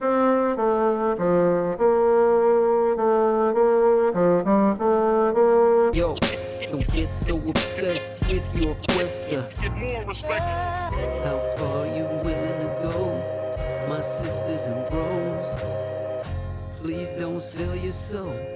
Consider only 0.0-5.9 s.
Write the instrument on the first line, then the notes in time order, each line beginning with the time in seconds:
bassoon
0.00 C4
0.56 A3
1.18 F3
1.78 A#3
2.96 A3
3.53 A#3
4.13 F3
4.44 G3
4.78 A3
5.33 A#3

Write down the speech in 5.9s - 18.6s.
Yo, don't get so obsessed with your quest to Get more respect. how far you willing to go, my sisters and bros. Please don't sell your soul